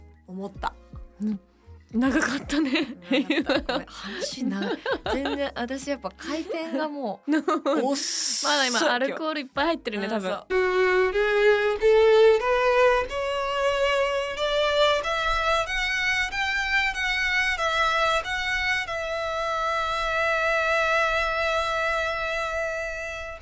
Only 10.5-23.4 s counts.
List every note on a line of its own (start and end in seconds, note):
10.50 11.12 F#4
11.12 11.76 G#4
11.80 12.40 A4
12.40 13.04 B4
13.09 14.37 C#5
14.37 15.01 D5
15.03 15.66 E5
15.66 16.31 F#5
16.31 16.93 G5
16.93 17.57 F#5
17.57 18.22 E5
18.24 18.86 F#5
18.86 23.38 E5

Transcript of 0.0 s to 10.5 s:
思った。うん長かったね。話長い。全然私やっぱ回転がもうおっそまだ今アルーコールいっぱい入ってるね多分。